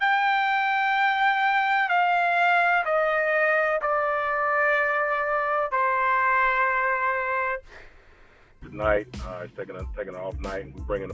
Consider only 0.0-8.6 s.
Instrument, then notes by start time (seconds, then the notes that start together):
trumpet
0.00 G5
1.88 F5
2.84 D#5
3.81 D5
5.71 C5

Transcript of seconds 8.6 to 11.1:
tonight. Uh, it's taking a taking an off night. We're bringing the